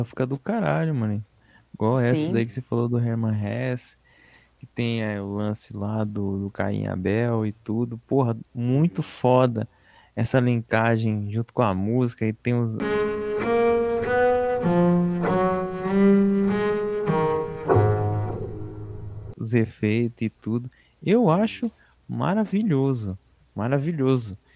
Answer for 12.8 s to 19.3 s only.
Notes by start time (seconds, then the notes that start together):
12.80 G#3
13.43 A#3
14.05 B3
14.63 F3
15.28 F#3
15.88 G3
16.50 G#3
17.08 D#3
17.72 G#2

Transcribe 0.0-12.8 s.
fica do caralho, mano. Igual Sim. essa daí que você falou do Herman Hesse, que tem é, o lance lá do, do Caim Abel e tudo. Porra, muito foda essa linkagem junto com a música e tem os,